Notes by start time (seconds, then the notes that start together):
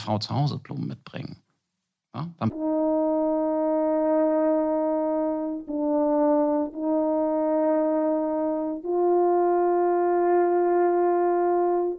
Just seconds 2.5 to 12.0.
2.50 D#4
5.67 D4
6.72 D#4
8.83 F4